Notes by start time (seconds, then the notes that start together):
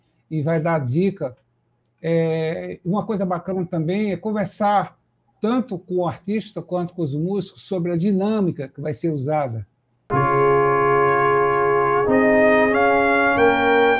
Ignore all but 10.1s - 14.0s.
10.10 C#3 F4 G#4 C#5
12.05 C4 D#4 D#5
12.70 C#4 F5
13.36 A#3 A#4 G5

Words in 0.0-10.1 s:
E vai dar dica. É, uma coisa bacana também é conversar tanto com o artista quanto com os músicos sobre a dinâmica que vai ser usada.